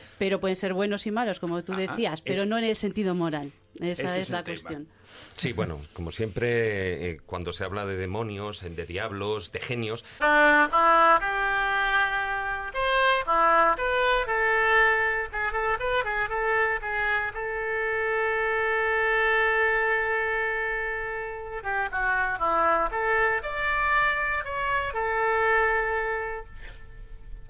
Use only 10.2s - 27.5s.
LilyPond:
\new Staff \with { instrumentName = "oboe" } { \time 4/4 \tempo 4 = 118 d'4 e'4 g'2~ | g'4 c''4 e'4 b'4 | a'2 gis'8 a'8 b'8 gis'8 | a'4 gis'4 a'2~ |
a'1~ | a'2~ a'8 g'8 fis'4 | e'4 a'4 d''2 | cis''4 a'2. | }